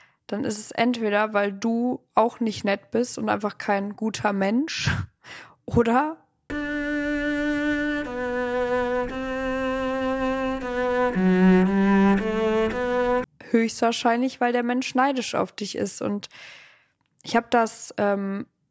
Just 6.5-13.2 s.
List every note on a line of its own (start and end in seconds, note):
6.50 8.05 D4
8.05 9.09 B3
9.10 10.61 C4
10.61 11.13 B3
11.14 11.66 F#3
11.66 12.18 G3
12.19 12.71 A3
12.71 13.23 B3